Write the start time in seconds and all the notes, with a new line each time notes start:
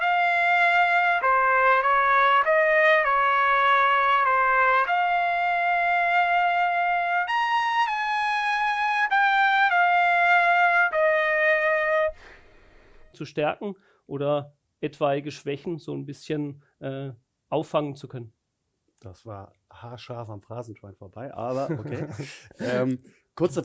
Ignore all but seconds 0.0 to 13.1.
0.00 F5
1.21 C5
1.82 C#5
2.45 D#5
3.04 C#5
4.25 C5
4.87 F5
7.27 A#5
7.87 G#5
9.10 G5
9.70 F5
10.91 D#5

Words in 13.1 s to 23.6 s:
zu stärken oder etwaige Schwächen so ein bisschen äh, auffangen zu können. Das war haarscharf am Phrasenschwein vorbei, aber okay. ähm, kurze